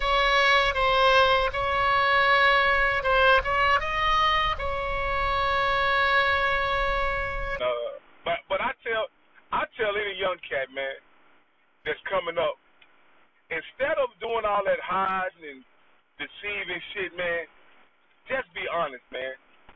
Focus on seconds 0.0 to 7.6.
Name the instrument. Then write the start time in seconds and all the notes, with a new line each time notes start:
oboe
0.00 C#5
0.74 C5
1.52 C#5
3.03 C5
3.43 C#5
3.79 D#5
4.58 C#5